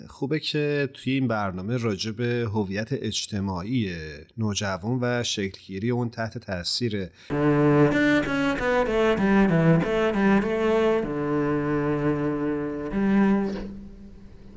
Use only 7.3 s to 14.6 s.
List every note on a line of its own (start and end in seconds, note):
7.30 7.92 D3
7.92 8.23 D4
8.26 8.57 C#4
8.58 8.86 B3
8.86 9.17 A3
9.18 9.49 G3
9.49 9.80 E3
9.83 10.14 A3
10.14 10.42 G3
10.42 11.03 A3
11.03 12.91 D3
12.91 13.54 G3